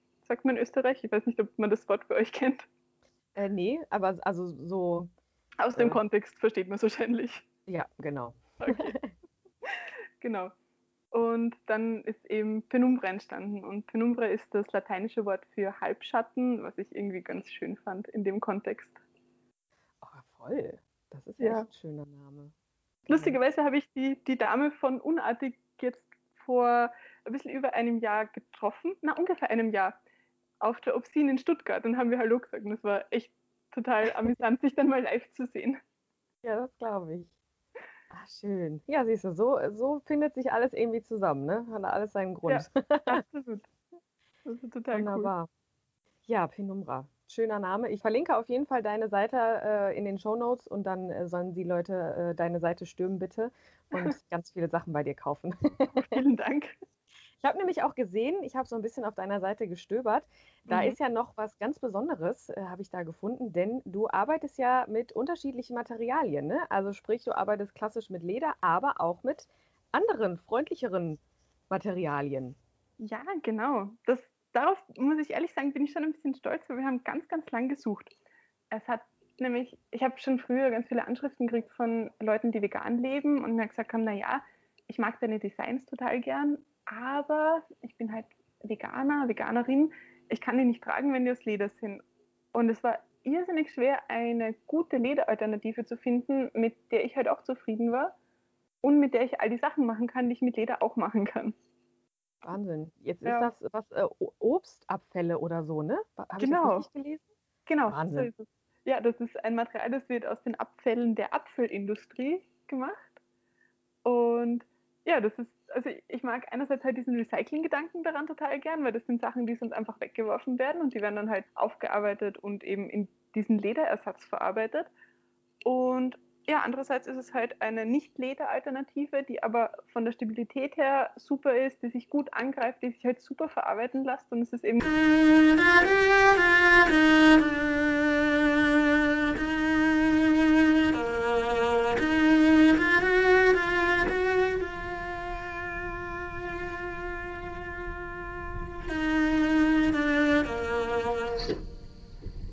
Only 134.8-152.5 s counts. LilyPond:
\new Staff \with { instrumentName = "cello" } { \time 4/4 \tempo 4 = 115 dis'4. f'8 g'4 f'4 | dis'4 d'2.~ | d'8. dis'2. ais16~ | ais4.~ ais16 dis'4. f'8 fis'16~ |
fis'8. f'4 fis'4 f'4~ f'16~ | f'1~ | f'2. dis'4~ | dis'4 d'4 ais2 | }